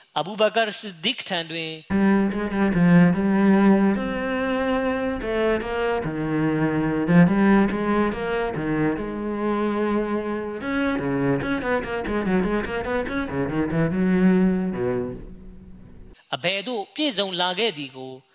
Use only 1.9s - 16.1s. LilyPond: \new Staff \with { instrumentName = "cello" } { \time 4/4 \tempo 4 = 145 g4 gis8 g8 f4 g4~ | g4 c'2. | a4 ais4 dis2~ | dis8 f8 g4 gis4 ais4 |
dis4 gis2.~ | gis4 cis'4 cis4 cis'8 b8 | ais8 gis8 fis8 gis8 ais8 b8 cis'8 cis8 | dis8 e8 fis2 b,4 | }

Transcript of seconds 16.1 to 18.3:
အဘယ်သို့ပြည့်စုံလာခဲ့သည်ကို